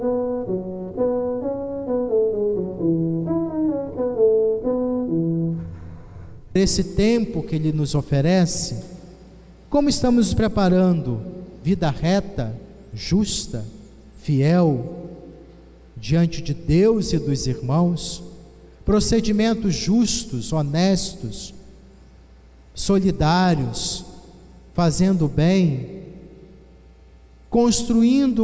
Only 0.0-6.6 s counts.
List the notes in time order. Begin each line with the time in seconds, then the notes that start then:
0.00 B3
0.47 F#3
0.97 B3
1.41 C#4
1.87 B3
2.09 A3
2.32 G#3
2.55 F#3
2.79 E3
3.26 E4
3.48 D#4
3.68 C#4
3.96 B3
4.15 A3
4.63 B3
5.07 E3